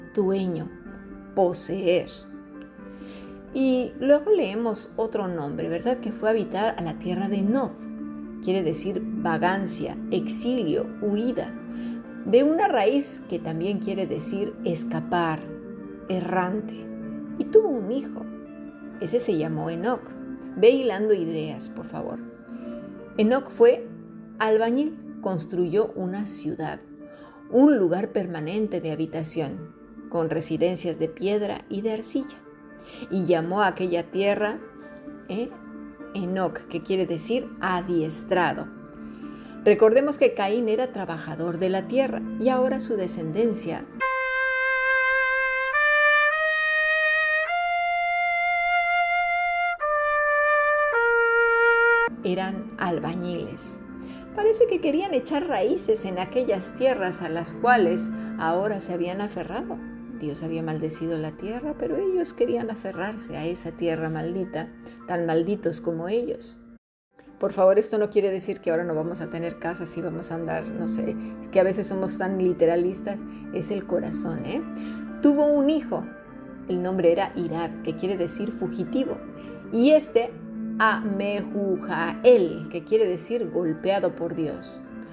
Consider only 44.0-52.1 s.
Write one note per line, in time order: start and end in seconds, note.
44.00 45.73 C5
45.73 46.30 D5
46.31 47.46 D#5
47.46 49.77 F5
49.80 50.92 D5
50.92 52.08 A#4